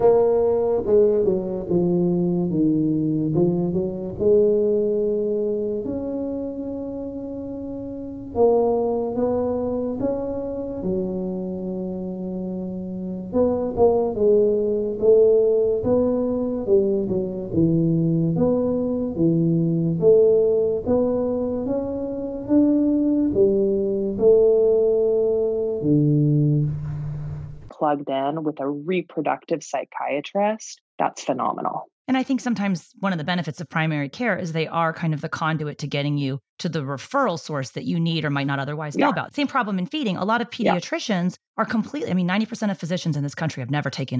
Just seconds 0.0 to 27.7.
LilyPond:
\new Staff \with { instrumentName = "tuba" } { \time 4/4 \tempo 4 = 72 ais4 gis8 fis8 f4 dis4 | f8 fis8 gis2 cis'4~ | cis'2 ais4 b4 | cis'4 fis2. |
b8 ais8 gis4 a4 b4 | g8 fis8 e4 b4 e4 | a4 b4 cis'4 d'4 | g4 a2 d4 | }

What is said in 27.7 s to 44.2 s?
plugged in with a reproductive psychiatrist that's phenomenal and I think sometimes one of the benefits of primary care is they are kind of the conduit to getting you to the referral source that you need or might not otherwise yeah. know about. Same problem in feeding. A lot of pediatricians yeah. are completely, I mean, 90% of physicians in this country have never taken